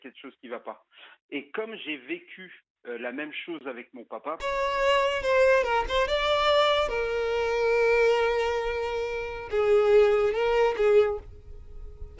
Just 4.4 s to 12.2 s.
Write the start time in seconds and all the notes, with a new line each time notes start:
4.40 C#5
5.22 C5
5.63 A#4
5.88 C5
6.07 D5
6.88 A#4
9.50 G#4
10.33 A#4
10.77 G#4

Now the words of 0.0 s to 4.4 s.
quelque chose qui va pas. Et comme j'ai vécu la même chose avec mon papa